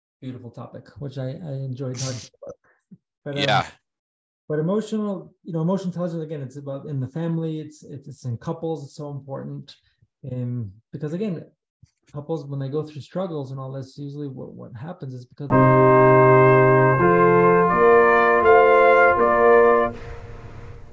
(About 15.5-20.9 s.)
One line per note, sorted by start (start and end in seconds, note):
15.50 16.97 C3
15.50 16.96 D#4
15.50 16.98 G4
15.50 17.68 C5
16.98 17.71 F3
16.98 19.93 F4
16.98 17.71 A4
17.68 18.41 A#3
17.68 18.44 A#4
17.68 18.42 D5
18.41 19.14 A3
18.41 19.17 C5
18.41 19.17 F5
19.16 19.90 A#3
19.16 19.90 A#4
19.16 19.92 D5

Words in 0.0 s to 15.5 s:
beautiful topic which i i enjoyed talking about but um, yeah. But emotional, you know, emotional intelligence again, it's about in the family, it's it's in couples, it's so important. Um, because again, couples when they go through struggles and all this, usually what, what happens is because